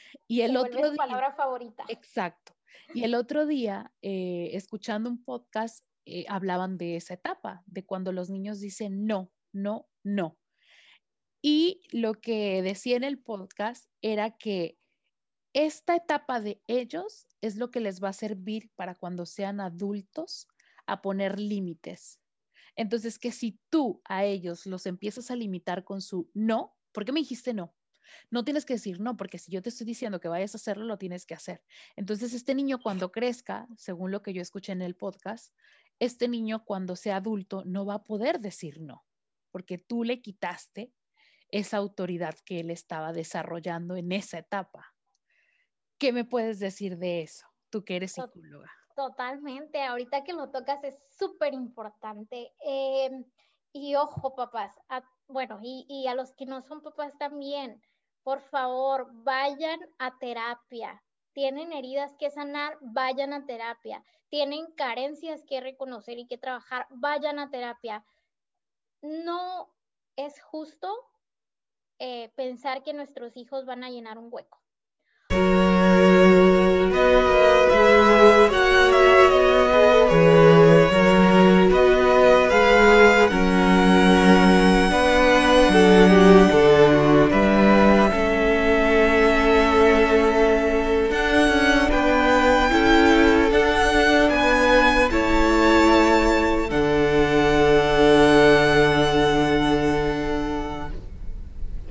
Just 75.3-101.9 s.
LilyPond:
<<
  \new Staff \with { instrumentName = "violin" } { \time 4/4 \tempo 4 = 75 cis''2 dis''4 e''4 | fis''8 e''8 dis''4 cis''2 | dis''4 f''4 fis''2~ | fis''2. e''4~ |
e''2.~ e''8. fis''16~ | fis''8. g''2 fis''4 gis''16~ | gis''8. a''2 fis''4~ fis''16~ | fis''1 | }
  \new Staff \with { instrumentName = "violin" } { \time 4/4 ais'2 b'2 | cis''4. b'4. ais'4 | b'2 ais'2 | b'4 a'8 g'8 a'8 fis'8 b'4 |
a'1~ | a'8. b'4 a'2 b'16~ | b'8. cis''2 a'4~ a'16~ | a'1 | }
  \new Staff \with { instrumentName = "viola" } { \time 4/4 fis'2. gis'4 | fis'4. gis'16 a'16 gis'4 fis'4~ | fis'4 gis'4 cis'2 | d'1 |
cis'2.~ cis'8. d'16~ | d'4.~ d'16 e'4 d'4~ d'16~ | d'8. e'2 d'4~ d'16~ | d'1 | }
  \new Staff \with { instrumentName = "cello" } { \time 4/4 fis2 b8 ais8 gis4 | ais4 b4 e4 fis4 | b4 gis4 fis2 | b4 fis4 d4 g4 |
a2.~ a8. d'16~ | d'16 cis'8 b4 cis'4 d'4 b16~ | b8. a2 d4~ d16~ | d1 | }
>>